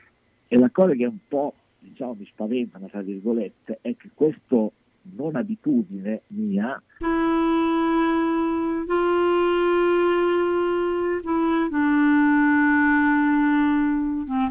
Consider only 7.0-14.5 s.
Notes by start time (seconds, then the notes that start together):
7.01 E4
8.87 F4
11.23 E4
11.70 D4
14.27 C4